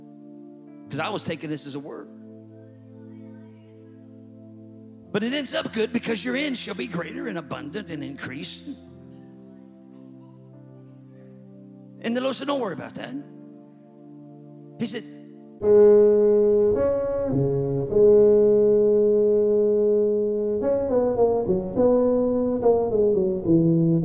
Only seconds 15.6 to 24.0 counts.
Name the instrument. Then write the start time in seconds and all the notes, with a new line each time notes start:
tuba
15.61 G#3
16.74 C#4
17.31 C#3
17.89 G#3
20.61 C#4
20.89 B3
21.16 A#3
21.46 F#3
21.76 B3
22.62 A#3
22.91 G#3
23.14 F#3
23.45 E3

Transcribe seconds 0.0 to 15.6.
Because I was taking this as a word. But it ends up good because your end shall be greater and abundant and increased. And the Lord said, Don't worry about that. He said,